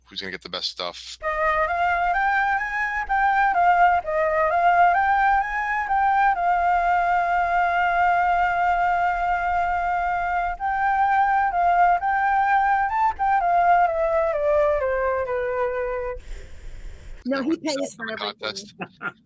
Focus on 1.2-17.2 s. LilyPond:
\new Staff \with { instrumentName = "flute" } { \time 4/4 \tempo 4 = 128 dis''4 f''4 g''4 gis''4 | g''4 f''4 dis''4 f''4 | g''4 gis''4 g''4 f''4~ | f''1~ |
f''1 | g''2 f''4 g''4~ | g''4 a''8 g''8 f''4 e''4 | d''4 c''4 b'2 | }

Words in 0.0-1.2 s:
Who's going to get the best stuff?